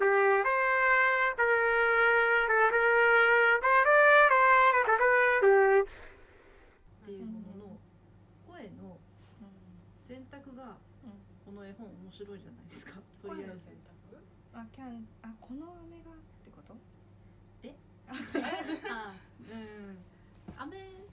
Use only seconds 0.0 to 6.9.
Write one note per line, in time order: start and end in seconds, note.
0.00 0.44 G4
0.44 1.34 C5
1.38 2.48 A#4
2.48 2.71 A4
2.71 3.61 A#4
3.62 3.84 C5
3.84 4.29 D5
4.29 4.72 C5
4.72 4.84 B4
4.87 4.98 A4
4.99 5.42 B4
5.42 5.87 G4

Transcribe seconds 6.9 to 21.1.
ていうものの声の選択がうんこの絵本面白いじゃないですか。とりあえず。あキャンあこの飴がってこと？え？ああうん。飴